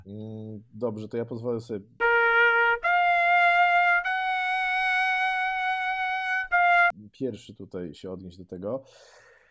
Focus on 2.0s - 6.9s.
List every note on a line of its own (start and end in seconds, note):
2.00 2.80 A#4
2.83 4.03 F5
4.03 6.48 F#5
6.50 6.90 F5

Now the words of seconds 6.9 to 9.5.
pierwszy tutaj się odnieść do tego.